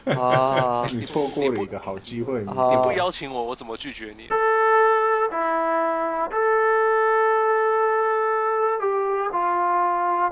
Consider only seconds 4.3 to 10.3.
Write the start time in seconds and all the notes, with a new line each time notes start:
4.30 A4
5.30 E4
6.31 A4
8.80 G4
9.32 F4